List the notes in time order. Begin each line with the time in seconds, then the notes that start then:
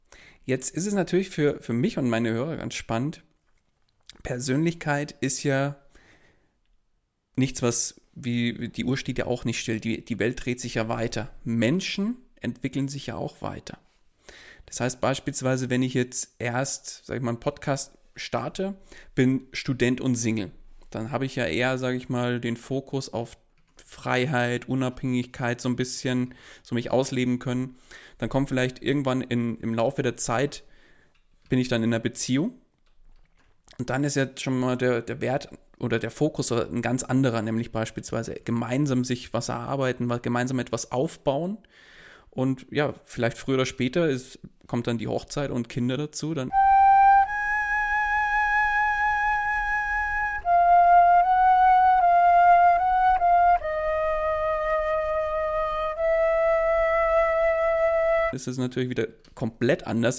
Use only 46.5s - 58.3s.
46.50 G5
47.25 G#5
50.43 F5
51.22 F#5
52.00 F5
52.78 F#5
53.18 F5
53.60 D#5
55.96 E5